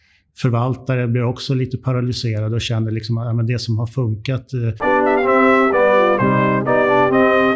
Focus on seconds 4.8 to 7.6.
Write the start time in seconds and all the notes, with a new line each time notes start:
4.80 B3 D4 G4 D5
5.05 E5
5.16 F5
5.22 C4 E5
5.72 G3 B3 D5
5.97 F4
6.18 C3 G3 D#4 C5
6.64 B3 D#4 G4 D5
6.87 D4
7.09 C4 D#5